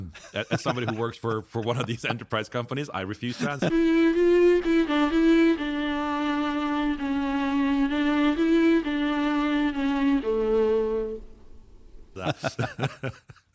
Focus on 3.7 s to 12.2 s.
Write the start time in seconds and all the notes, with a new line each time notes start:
3.70 E4
4.14 F4
4.64 E4
4.87 D4
5.10 E4
5.57 D4
6.98 C#4
7.89 D4
8.36 E4
8.84 D4
9.73 C#4
10.23 A3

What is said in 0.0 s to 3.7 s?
as somebody who works for, for one of these enterprise companies, I refuse to answer